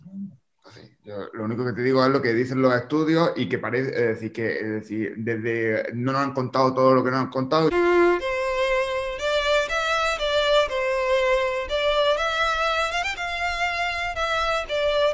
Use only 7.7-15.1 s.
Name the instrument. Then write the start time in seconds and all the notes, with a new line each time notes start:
violin
7.70 F4
8.20 C5
9.19 D5
9.68 E5
10.19 D5
10.68 C5
11.69 D5
12.17 E5
12.91 F5
13.03 G5
13.16 F5
14.15 E5
14.68 D5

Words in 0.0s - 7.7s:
lo único que te digo es lo que dicen los estudios y que parece, es decir, que es decir, desde no nos han contado todo lo que nos han contado